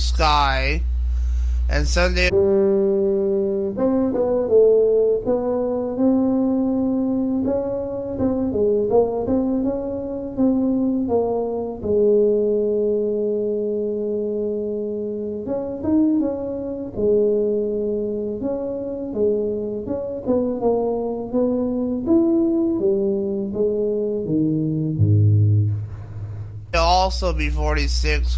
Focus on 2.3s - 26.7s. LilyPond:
\new Staff \with { instrumentName = "tuba" } { \time 4/4 \tempo 4 = 82 g2 c'8 b8 a4 | b4 c'2 cis'4 | c'8 gis8 ais8 c'8 cis'4 c'4 | ais4 gis2.~ |
gis2 cis'8 dis'8 cis'4 | gis2 cis'4 gis4 | cis'8 b8 ais4 b4 e'4 | g4 gis4 dis4 gis,4 | }